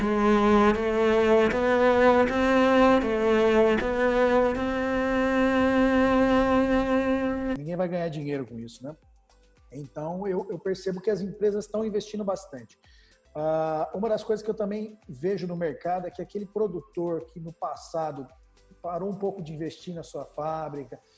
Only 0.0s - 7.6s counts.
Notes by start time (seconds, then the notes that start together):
0.00 G#3
0.75 A3
1.51 B3
2.29 C4
3.02 A3
3.80 B3
4.55 C4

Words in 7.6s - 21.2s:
Ninguém vai ganhar dinheiro com isso, né? Então eu, eu percebo que as empresas estão investindo bastante. Ah, uma das coisas que eu também vejo no mercado é que aquele produtor que no passado parou um pouco de investir na sua fábrica,